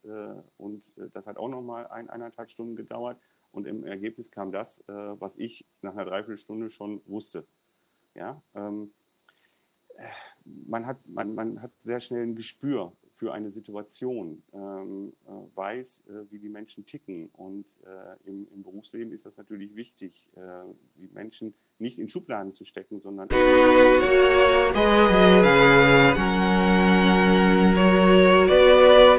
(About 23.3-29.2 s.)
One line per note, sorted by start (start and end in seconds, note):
23.31 24.03 B3
23.31 24.02 D#4
23.31 24.74 F#4
23.31 24.00 B4
24.00 24.74 A#3
24.00 24.74 F#4
24.00 24.71 C#5
24.74 25.09 G#3
24.74 26.15 G#4
24.74 26.18 B4
24.74 25.42 D#5
25.09 25.43 F#3
25.42 26.15 C#3
25.42 26.14 F5
26.14 28.48 F#3
26.14 27.76 C#4
26.14 28.48 A#4
26.14 27.74 F#5
27.75 29.18 F#4
27.75 28.47 C#5
28.47 29.18 B3
28.47 29.18 B4
28.47 29.18 D5